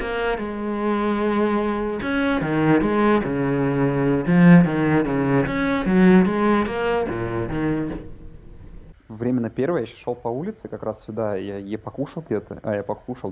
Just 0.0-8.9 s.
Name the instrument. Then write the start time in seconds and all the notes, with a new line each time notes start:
cello
0.00 A#3
0.38 G#3
2.01 C#4
2.41 D#3
2.81 G#3
3.23 C#3
4.27 F3
4.64 D#3
5.05 C#3
5.46 C#4
5.85 F#3
6.25 G#3
6.66 A#3
7.08 A#2
7.49 D#3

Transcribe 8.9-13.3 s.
временно первая, я шел по улице как раз сюда, я, я покушал где-то, а я покушал,